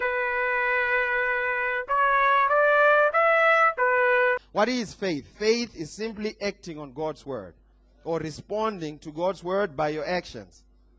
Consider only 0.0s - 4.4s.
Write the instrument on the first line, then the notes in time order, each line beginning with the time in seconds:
trumpet
0.00 B4
1.88 C#5
2.48 D5
3.12 E5
3.77 B4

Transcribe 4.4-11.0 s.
What is faith? Faith is simply acting on God's word or responding to God's word by your actions.